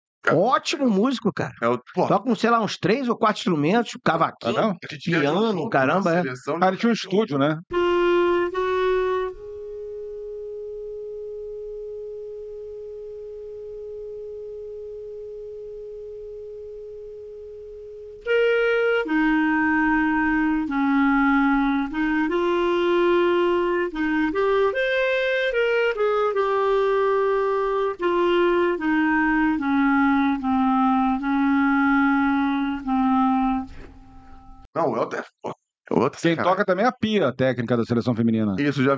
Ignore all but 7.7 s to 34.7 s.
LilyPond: \new Staff \with { instrumentName = "clarinet" } { \time 4/4 \tempo 4 = 74 f'4 fis'4 gis'2~ | gis'1~ | gis'1~ | gis'4 ais'4 dis'2 |
cis'4. dis'8 f'2 | dis'8 g'8 c''4 ais'8 gis'8 g'4~ | g'4 f'4 dis'4 cis'4 | c'4 cis'2 c'4 | }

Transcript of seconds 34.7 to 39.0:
Não, o Elton é. pô, o Elton é Quem sacanagem. toca também é a pia a técnica da seleção feminina. Isso, já vi.